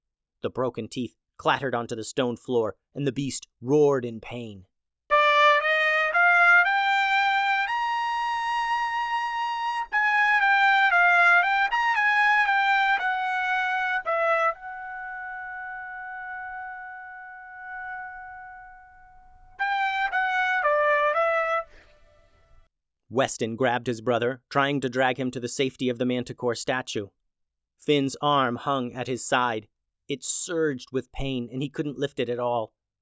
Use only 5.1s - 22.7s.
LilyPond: \new Staff \with { instrumentName = "trumpet" } { \time 4/4 \tempo 4 = 116 d''4 dis''4 f''4 g''4~ | g''4 ais''2.~ | ais''4~ ais''16 gis''4 g''4 f''8.~ | f''16 g''8 ais''8 gis''4 g''4 fis''8.~ |
fis''4~ fis''16 e''4 fis''4.~ fis''16~ | fis''1~ | fis''1 | g''4 fis''4 d''4 e''4 | }